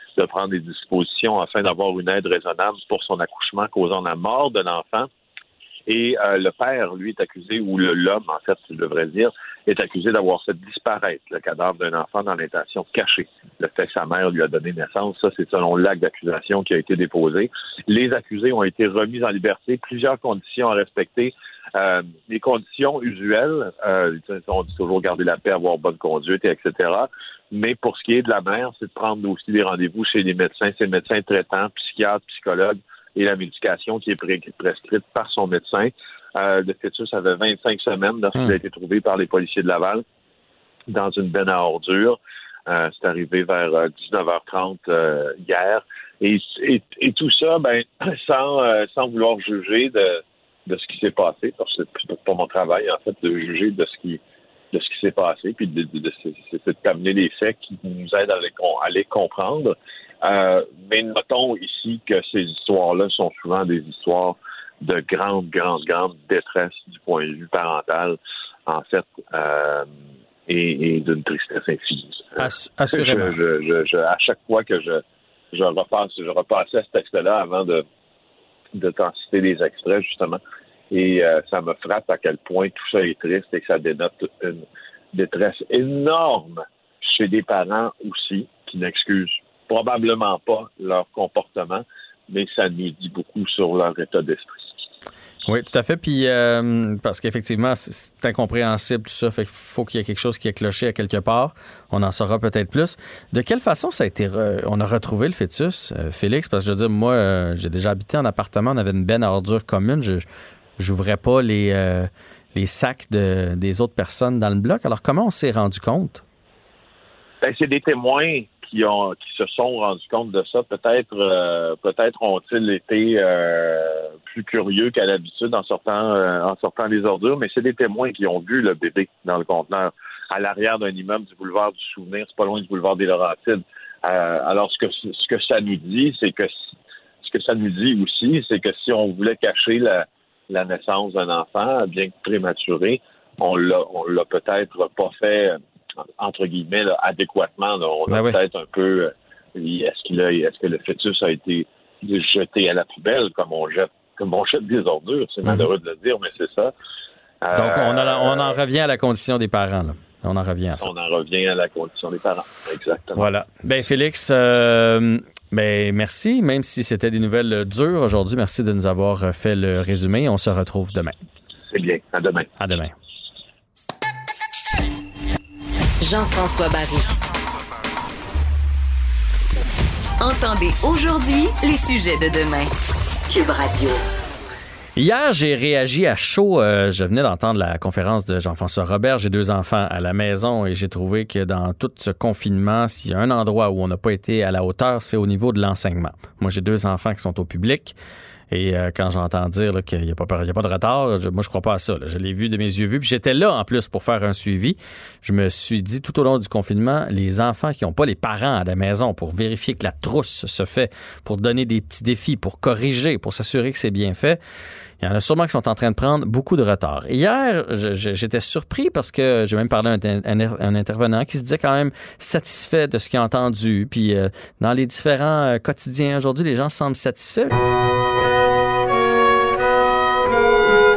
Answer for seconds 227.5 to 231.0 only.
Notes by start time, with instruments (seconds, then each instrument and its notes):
227.50 double bass B2, horn F#4, saxophone B4, oboe D#5
228.22 double bass B3
228.86 double bass A#3, oboe C#5, saxophone C#5
229.56 double bass B3, saxophone B4, oboe D#5
230.28 double bass A#3, horn G#4, oboe F5
230.67 double bass G#3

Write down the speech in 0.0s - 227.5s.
de prendre des dispositions afin d'avoir une aide raisonnable pour son accouchement causant la mort de l'enfant. Et euh, le père, lui, est accusé, ou l'homme, en fait, je devrais dire, est accusé d'avoir fait disparaître le cadavre d'un enfant dans l'intention cachée. Le fait que sa mère lui a donné naissance, ça, c'est selon l'acte d'accusation qui a été déposé. Les accusés ont été remis en liberté, plusieurs conditions à respecter. Euh, les conditions usuelles, euh, on dit toujours garder la paix, avoir bonne conduite, etc. Mais pour ce qui est de la mère, c'est de prendre aussi des rendez-vous chez les médecins, c'est le médecin traitant, psychiatre, psychologue, et la médication qui est prescrite par son médecin. Euh, le fœtus avait 25 semaines lorsqu'il mmh. a été trouvé par les policiers de Laval dans une benne à ordures. Euh, c'est arrivé vers 19h30 euh, hier. Et, et, et, tout ça, ben, sans, euh, sans vouloir juger de, de ce qui s'est passé, parce que c'est pas mon travail, en fait, de juger de ce qui de ce qui s'est passé, puis de, de, de, de, d'amener les faits qui nous aident à les, à les comprendre. Euh, mais notons ici que ces histoires-là sont souvent des histoires de grande, grande, grande détresse du point de vue parental, en fait, euh, et, et d'une tristesse infinie. Ass assurément. Je, je, je, à chaque fois que je, je repasse, je repassais ce texte-là avant de, de t'en citer des extraits, justement, et euh, ça me frappe à quel point tout ça est triste et que ça dénote une détresse énorme chez des parents aussi qui n'excusent probablement pas leur comportement, mais ça nous dit beaucoup sur leur état d'esprit. Oui, tout à fait. Puis euh, parce qu'effectivement, c'est incompréhensible tout ça. Fait qu'il faut qu'il y ait quelque chose qui est cloché à quelque part. On en saura peut-être plus. De quelle façon ça a été re... on a retrouvé le fœtus, euh, Félix? Parce que je veux dire, moi, euh, j'ai déjà habité en appartement, on avait une benne à ordures commune. Je j'ouvrais pas les les sacs de, des autres personnes dans le bloc. Alors, comment on s'est rendu compte? Ben, c'est des témoins qui se sont rendus compte de ça. Peut-être euh, peut-être ont-ils été euh, plus curieux qu'à l'habitude en sortant euh, en sortant les ordures, mais c'est des témoins qui ont vu le bébé dans le conteneur à l'arrière d'un immeuble du boulevard du Souvenir, c'est pas loin du boulevard des Laurentides. alors ce que ce que ça nous dit, c'est que ce que ça nous dit aussi, c'est que si on voulait cacher la, la naissance d'un enfant, bien que prématuré, on l'a on l'a peut-être pas fait entre guillemets là, adéquatement. là. on a Ben oui. peut-être un peu euh, est-ce qu'il a est-ce que le fœtus a été jeté à la poubelle comme on jette comme on jette des ordures, c'est malheureux de le dire, mais c'est ça. Mhm. Donc, on, a- on en Euh, revient à la condition des parents. Là. On en revient à ça. on en revient à la condition des parents. Exactement. Voilà. Ben Félix, euh, ben merci. Même si c'était des nouvelles euh, dures aujourd'hui, merci de nous avoir euh, fait le résumé. On se retrouve demain. C'est bien. À demain. À demain. Jean-François Barry. Entendez aujourd'hui les sujets de demain. Cube Radio. Hier, j'ai réagi à chaud. euh, je venais d'entendre la conférence de Jean-François Robert. J'ai deux enfants à la maison et j'ai trouvé que dans tout ce confinement, s'il y a un endroit où on n'a pas été à la hauteur, c'est au niveau de l'enseignement. Moi, j'ai deux enfants qui sont au public. Et euh, quand j'entends dire qu'il n'y a, pas de retard, moi, je crois pas à ça. Je l'ai vu de mes yeux vus. Puis j'étais là, en plus, pour faire un suivi. Je me suis dit, tout au long du confinement, les enfants qui n'ont pas les parents à la maison pour vérifier que la trousse se fait, pour donner des petits défis, pour corriger, pour s'assurer que c'est bien fait, il y en a sûrement qui sont en train de prendre beaucoup de retard. Hier, j'étais surpris parce que j'ai même parlé à un intervenant qui se disait quand même satisfait de ce qu'il a entendu. Puis euh, dans les différents euh, quotidiens aujourd'hui, les gens semblent satisfaits.